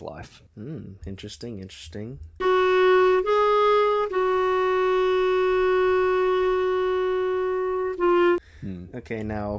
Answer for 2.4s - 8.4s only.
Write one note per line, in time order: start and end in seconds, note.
2.40 3.23 F#4
3.23 4.09 G#4
4.09 7.95 F#4
7.97 8.38 F4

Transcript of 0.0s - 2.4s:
life. Hmm, interesting, interesting.